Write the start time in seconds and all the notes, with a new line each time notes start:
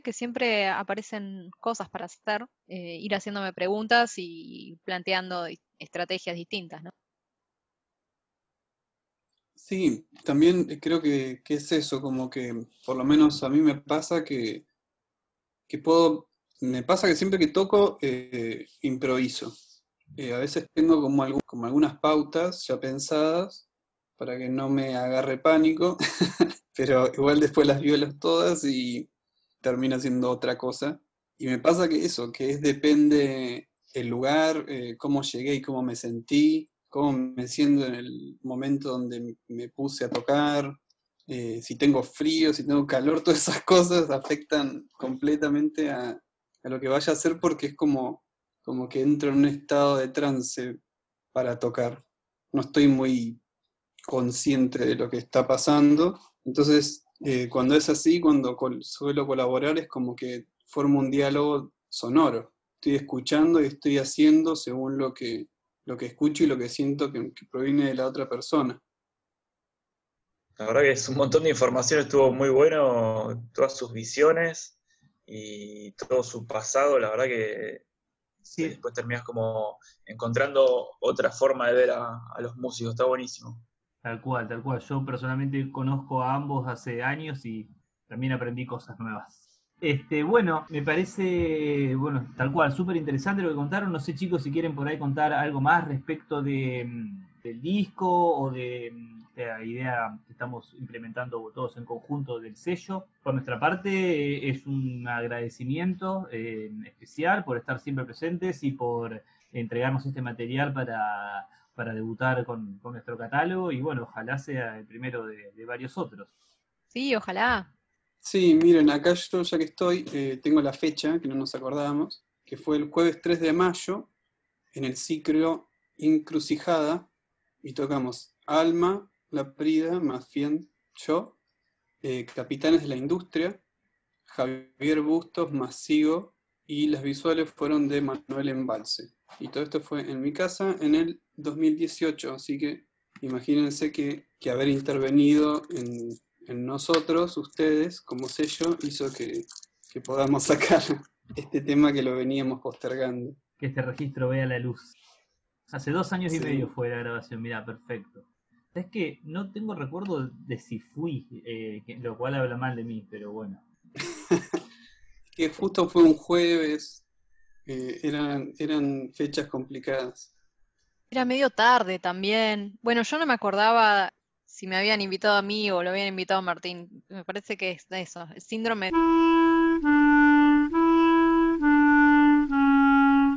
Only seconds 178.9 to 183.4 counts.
178.90 E4
179.80 D4
180.70 E4
181.58 D4
182.47 C#4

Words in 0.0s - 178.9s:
que siempre aparecen cosas para hacer, eh, ir haciéndome preguntas y planteando estrategias distintas, ¿no? Sí, también creo que, es eso, como que por lo menos a mí me pasa que, que puedo, me pasa que siempre que toco eh, improviso. Eh, a veces tengo como, como algunas pautas ya pensadas para que no me agarre pánico, pero igual después las violo todas y termino haciendo otra cosa. Y me pasa que eso, que es depende el lugar, eh, cómo llegué y cómo me sentí, cómo me siento en el momento donde me puse a tocar, si tengo frío, si tengo calor, todas esas cosas afectan completamente a, lo que vaya a hacer porque es como, como que entro en un estado de trance para tocar. No estoy muy consciente de lo que está pasando. Entonces, eh, cuando es así, cuando suelo colaborar, es como que formo un diálogo sonoro. Estoy escuchando y estoy haciendo según lo que, lo que escucho y lo que siento que, proviene de la otra persona. La verdad que es un montón de información, estuvo muy bueno, todas sus visiones y todo su pasado, la verdad que después terminas como encontrando otra forma de ver a, los músicos, está buenísimo. Tal cual, tal cual. Yo personalmente conozco a ambos hace años y también aprendí cosas nuevas. Este, bueno, me parece, bueno, tal cual, súper interesante lo que contaron. No sé, chicos, si quieren por ahí contar algo más respecto de, mm, del disco o de, la idea que estamos implementando todos en conjunto del sello. Por nuestra parte, es un agradecimiento eh, especial por estar siempre presentes y por entregarnos este material para, para debutar con, nuestro catálogo. Y bueno, ojalá sea el primero de, de varios otros. Sí, ojalá. Sí, miren, acá yo ya que estoy, eh, tengo la fecha, que no nos acordamos, que fue el jueves 3 de mayo, en el ciclo Incrucijada, y tocamos Alma, La Prida, más bien yo, eh, Capitanes de la Industria, Javier Bustos, Masigo, y las visuales fueron de Manuel Embalse. Y todo esto fue en mi casa en el 2018, así que imagínense que, que haber intervenido en en nosotros, ustedes, como sello, hizo que, podamos sacar este tema que lo veníamos postergando. Que este registro vea la luz. Hace dos años y medio fue la grabación, mira, perfecto. Es que no tengo recuerdo de si fui, eh, lo cual habla mal de mí, pero bueno. que justo fue un jueves, eh, eran, eran fechas complicadas. Era medio tarde también. Bueno, yo no me acordaba si me habían invitado a mí o lo habían invitado a Martín. Me parece que es eso, el síndrome